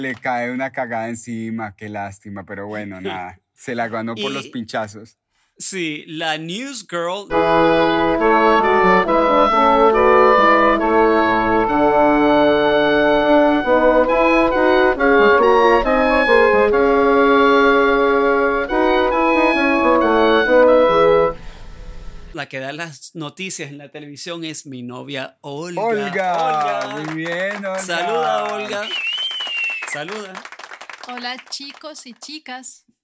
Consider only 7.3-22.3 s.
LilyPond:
<<
  \new Staff \with { instrumentName = "oboe" } { \time 4/4 \tempo 4 = 137 b'2 cis''4 d''4 | e''2 d''2 | cis''2 fis''2~ | fis''2.~ fis''8 gis''8~ |
gis''8 fis''4 f''4 ais''4 gis''8~ | gis''4. f''2~ f''8~ | f''2 fis''4 gis''4~ | gis''4 fis''4. e''4. | }
  \new Staff \with { instrumentName = "saxophone" } { \time 4/4 gis'2 a'2 | b'4 a'4 b'2 | a'1~ | a'2~ a'8 b'4.~ |
b'4. cis''2 dis''8 | cis''8 c''4 cis''2~ cis''8~ | cis''2 b'2 | cis''2 b'2 | }
  \new Staff \with { instrumentName = "horn" } { \time 4/4 e'2. fis'4 | e'8 d'8 cis'4 fis'4 e'4~ | e'2 d'2~ | d'2~ d'8 dis'4 e'8~ |
e'8 fis'4 gis'4 fis'8 f'8 dis'8~ | dis'8 gis'2.~ gis'8~ | gis'2 fis'4 e'4~ | e'2 dis'4 gis'4 | }
  \new Staff \with { instrumentName = "bassoon" } { \time 4/4 e2 a4 gis8 fis8 | gis4 a2 gis4 | a4 a,4 d2~ | d4. d'4 b4 e'8~ |
e'8 dis'4 cis'8 gis16 cis'16 ais4 c'8~ | c'8 ais8 gis8 cis'2~ cis'8~ | cis'2 dis'4 e'8 dis'8 | cis'8 b8 a4 b4 e4 | }
>>